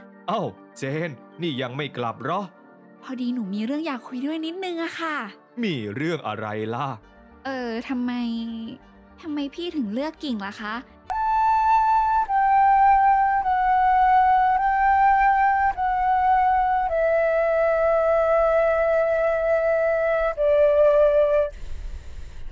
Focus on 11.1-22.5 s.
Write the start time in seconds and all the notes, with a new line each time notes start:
11.10 A5
12.27 G5
13.42 F#5
14.57 G5
15.75 F#5
16.88 E5
20.36 D5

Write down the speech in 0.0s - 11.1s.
เอ้าเจนนี่ยังไม่กลับเหรอพอดีหนูมีเรื่องอยากคุยด้วยนิดนึงอะค่ะมีเรื่องอะไรล่ะเออทำไมทำไมพี่ถึงเลือกกิ่งล่ะคะ